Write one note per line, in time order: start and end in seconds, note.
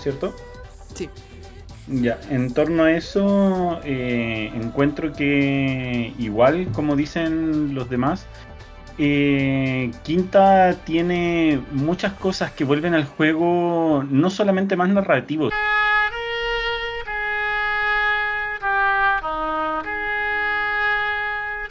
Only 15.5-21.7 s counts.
15.50 16.11 G#4
16.11 17.04 A#4
17.05 18.60 G#4
18.60 19.21 G4
19.21 19.83 D#4
19.84 21.69 G#4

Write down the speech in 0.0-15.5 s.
¿cierto? Sí. Ya, en torno a eso, eh, encuentro que igual, como dicen los demás, eh, Quinta tiene muchas cosas que vuelven al juego no solamente más narrativo,